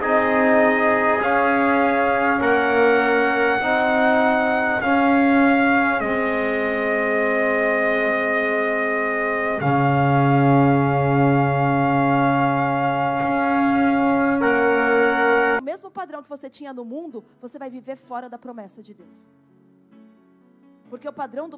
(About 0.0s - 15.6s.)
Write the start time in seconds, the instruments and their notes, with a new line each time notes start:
0.00 double bass C4, trombone D#4, trumpet G#4 D#5
1.20 double bass C#4, trombone C#4, trumpet F5
2.40 double bass A#3, trumpet A#4 F#5
3.59 double bass C4, trombone D#4, trumpet G#4
4.80 double bass C#4, trombone C#4, trumpet F5
6.00 double bass G#3, trombone C4, trumpet D#5
9.60 double bass C#3, trombone C#4, trumpet F5
13.22 double bass C#4
14.40 double bass A#3, trumpet A#4 F#5